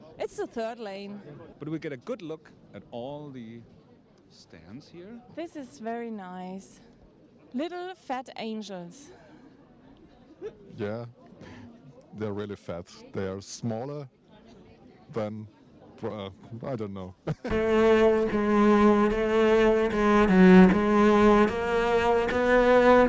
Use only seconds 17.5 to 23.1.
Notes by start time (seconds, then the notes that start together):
17.50 A3
18.31 G#3
19.10 A3
19.91 G#3
20.28 F#3
20.72 G#3
21.48 A#3
22.31 B3